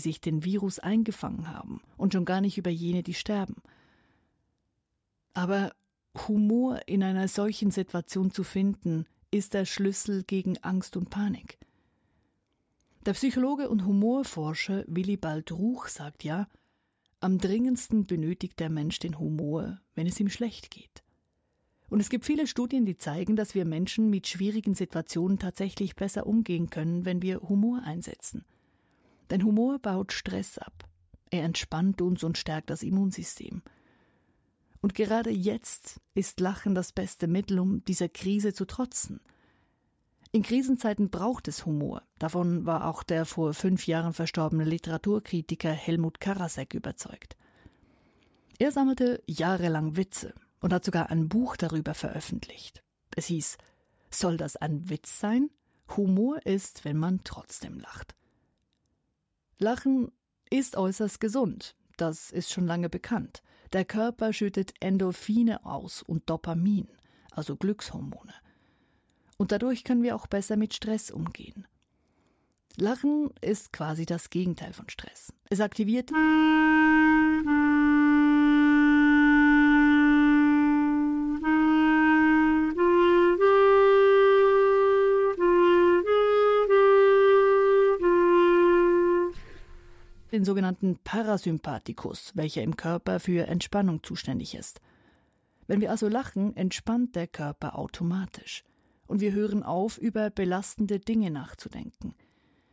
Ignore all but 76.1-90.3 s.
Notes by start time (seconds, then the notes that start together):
76.10 D#4
77.43 D4
81.40 D#4
82.75 F4
83.37 G4
85.37 F4
86.03 G#4
86.67 G4
87.99 F4